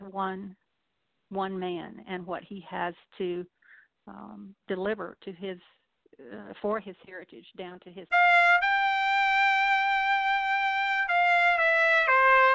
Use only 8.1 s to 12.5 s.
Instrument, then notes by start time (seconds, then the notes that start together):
trumpet
8.11 F5
8.61 G5
11.08 F5
11.57 E5
12.07 C5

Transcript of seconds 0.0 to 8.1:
one one man and what he has to um, deliver to his uh, for his heritage down to his